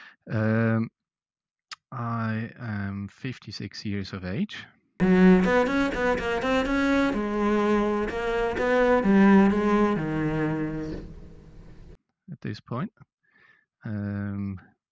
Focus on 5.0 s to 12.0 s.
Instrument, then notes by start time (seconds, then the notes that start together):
cello
5.00 F#3
5.44 B3
5.67 C#4
5.94 B3
6.18 A#3
6.42 C4
6.65 C#4
7.13 G#3
8.08 A#3
8.57 B3
9.03 G3
9.50 G#3
9.96 D#3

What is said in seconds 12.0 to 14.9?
at this point, um,